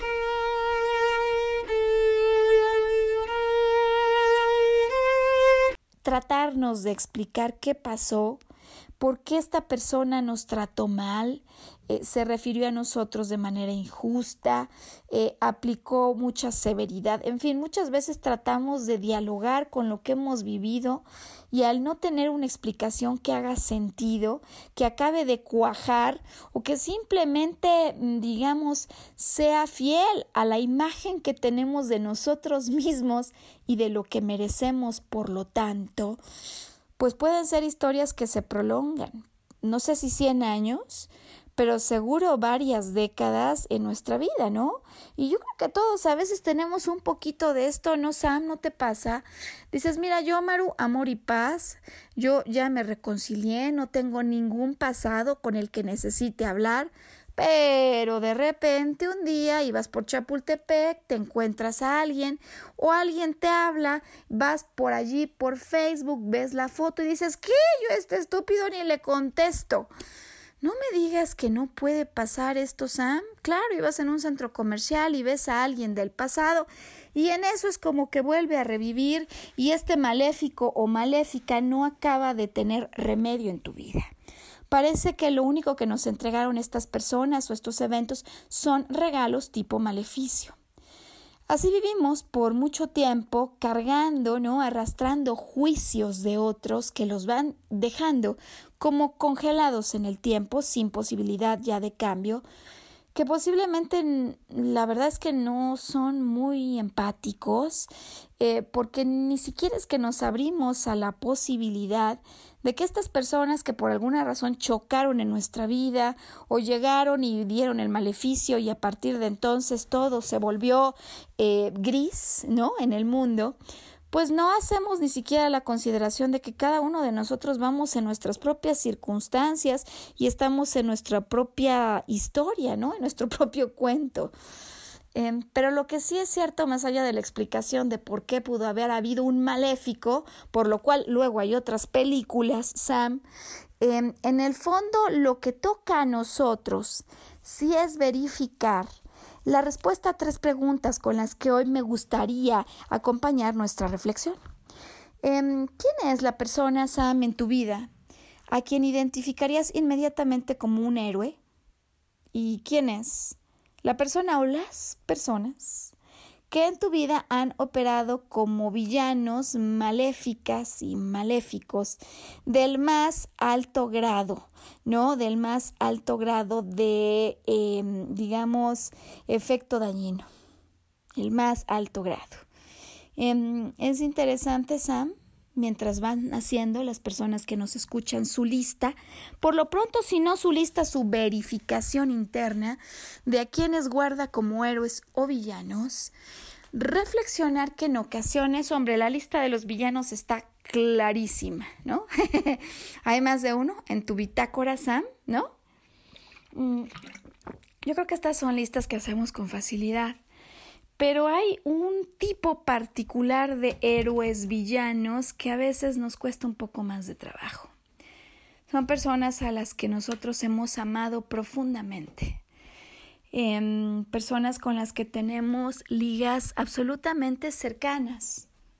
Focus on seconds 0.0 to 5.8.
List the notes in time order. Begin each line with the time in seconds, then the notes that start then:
0.00 A#4
1.67 A4
3.27 A#4
4.89 C5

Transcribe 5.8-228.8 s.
tratarnos de explicar qué pasó, por qué esta persona nos trató mal, eh, se refirió a nosotros de manera injusta, eh, aplicó mucha severidad, en fin, muchas veces tratamos de dialogar con lo que hemos vivido y al no tener una explicación que haga sentido, que acabe de cuajar o que simplemente, mm, digamos, sea fiel a la imagen que tenemos de nosotros mismos y de lo que merecemos, por lo tanto, pues pueden ser historias que se prolongan. No sé si 100 años, pero seguro varias décadas en nuestra vida, ¿no? Y yo creo que todos a veces tenemos un poquito de esto, ¿no, Sam? ¿No te pasa? Dices, mira, yo, Maru, amor y paz, yo ya me reconcilié, no tengo ningún pasado con el que necesite hablar, pero de repente un día ibas por Chapultepec, te encuentras a alguien o alguien te habla, vas por allí por Facebook, ves la foto y dices, ¿qué? Yo este estúpido ni le contesto. No me digas que no puede pasar esto, Sam. Claro, ibas en un centro comercial y ves a alguien del pasado y en eso es como que vuelve a revivir y este maléfico o maléfica no acaba de tener remedio en tu vida. Parece que lo único que nos entregaron estas personas o estos eventos son regalos tipo maleficio. Así vivimos por mucho tiempo cargando, ¿no? arrastrando juicios de otros que los van dejando como congelados en el tiempo sin posibilidad ya de cambio, que posiblemente la verdad es que no son muy empáticos, eh, porque ni siquiera es que nos abrimos a la posibilidad de que estas personas que por alguna razón chocaron en nuestra vida o llegaron y dieron el maleficio y a partir de entonces todo se volvió eh, gris, ¿no? En el mundo, pues no hacemos ni siquiera la consideración de que cada uno de nosotros vamos en nuestras propias circunstancias y estamos en nuestra propia historia, ¿no? En nuestro propio cuento. Em, pero lo que sí es cierto, más allá de la explicación de por qué pudo haber habido un maléfico, por lo cual luego hay otras películas, Sam, em, en el fondo lo que toca a nosotros sí es verificar la respuesta a tres preguntas con las que hoy me gustaría acompañar nuestra reflexión. Em, ¿Quién es la persona, Sam, en tu vida a quien identificarías inmediatamente como un héroe? ¿Y quién es la persona o las personas que en tu vida han operado como villanos maléficas y maléficos del más alto grado, ¿no? Del más alto grado de, em, digamos, efecto dañino, el más alto grado. Em, es interesante, Sam, mientras van haciendo las personas que nos escuchan su lista, por lo pronto, si no su lista, su verificación interna de a quienes guarda como héroes o villanos, reflexionar que en ocasiones, hombre, la lista de los villanos está clarísima, ¿no? Hay más de uno en tu bitácora, Sam, ¿no? Mm, yo creo que estas son listas que hacemos con facilidad. Pero hay un tipo particular de héroes villanos que a veces nos cuesta un poco más de trabajo. Son personas a las que nosotros hemos amado profundamente. Em, personas con las que tenemos ligas absolutamente cercanas.